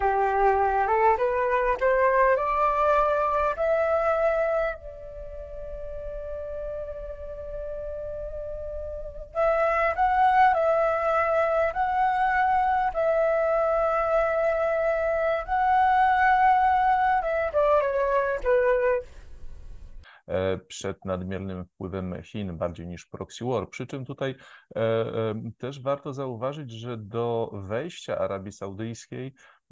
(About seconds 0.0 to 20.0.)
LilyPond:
\new Staff \with { instrumentName = "flute" } { \time 4/4 \tempo 4 = 101 g'4. a'8 b'4 c''4 | d''2 e''2 | d''1~ | d''2.~ d''8. e''16~ |
e''8. fis''4 e''2 fis''16~ | fis''4.~ fis''16 e''2~ e''16~ | e''2 fis''2~ | fis''4 e''8 d''8 cis''4 b'4 | }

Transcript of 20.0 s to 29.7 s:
e, przed nadmiernym wpływem Chin, bardziej niż proxy war. Przy czym tutaj e, też warto zauważyć, że do wejścia Arabii Saudyjskiej,